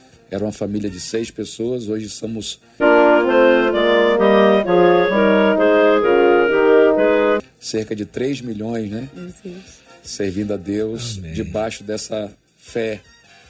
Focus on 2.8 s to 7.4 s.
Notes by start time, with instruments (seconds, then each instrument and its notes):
2.80 bassoon A#3, horn D4, clarinet F4 A#4
3.23 bassoon A3, horn C4, clarinet C5
3.72 bassoon G#3, horn A#3, clarinet D5
4.17 bassoon G3, clarinet G4 D#5
4.63 bassoon F3, horn F4, clarinet G#4 C#5
5.09 bassoon G3, horn D#4, clarinet A#4
5.57 bassoon G#3, clarinet G#4 C5
6.02 bassoon C#3, horn F4, clarinet A#4
6.47 bassoon D#3, horn D#4, clarinet G4
6.95 bassoon G#3, clarinet G#4 B4